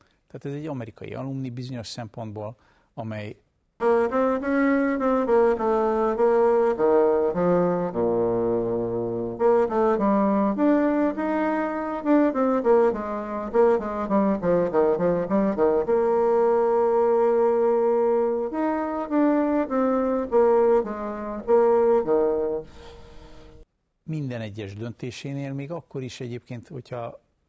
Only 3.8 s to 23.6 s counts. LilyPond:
\new Staff \with { instrumentName = "bassoon" } { \time 4/4 \tempo 4 = 102 ais8 c'8 cis'4 c'8 ais8 a4 | ais4 dis4 f4 ais,4~ | ais,4. ais8 a8 g4 d'8~ | d'8 dis'4. d'8 c'8 ais8 gis8~ |
gis8 ais8 gis8 g8 f8 dis8 f8 g8 | dis8 ais2.~ ais8~ | ais4 dis'4 d'4 c'4 | ais4 gis4 ais4 dis4 | }